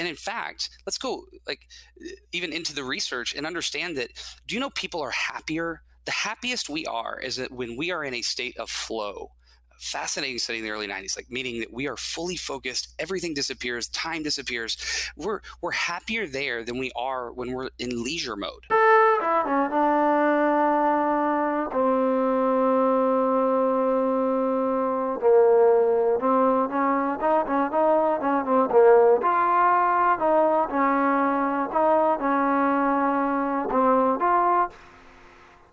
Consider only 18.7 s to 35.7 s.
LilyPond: \new Staff \with { instrumentName = "trombone" } { \time 4/4 \tempo 4 = 120 a'4 e'8 cis'8 d'2~ | d'2 c'2~ | c'1~ | c'4 ais2 c'4 |
cis'4 dis'8 cis'8 dis'4 cis'8 c'8 | ais4 f'2 dis'4 | cis'2 dis'4 cis'4~ | cis'2 c'4 f'4 | }